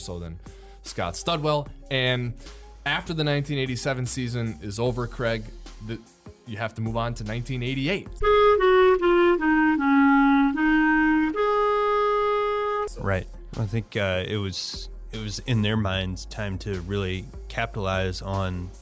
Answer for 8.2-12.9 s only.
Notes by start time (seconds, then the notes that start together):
8.22 G#4
8.58 F#4
8.99 F4
9.38 D#4
9.77 C#4
10.53 D#4
11.33 G#4